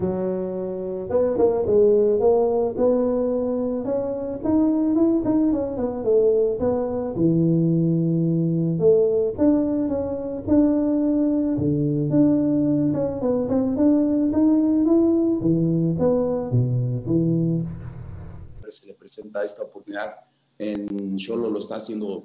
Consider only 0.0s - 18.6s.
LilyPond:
\new Staff \with { instrumentName = "tuba" } { \time 4/4 \tempo 4 = 109 fis2 b8 ais8 gis4 | ais4 b2 cis'4 | dis'4 e'8 dis'8 cis'8 b8 a4 | b4 e2. |
a4 d'4 cis'4 d'4~ | d'4 d4 d'4. cis'8 | b8 c'8 d'4 dis'4 e'4 | e4 b4 b,4 e4 | }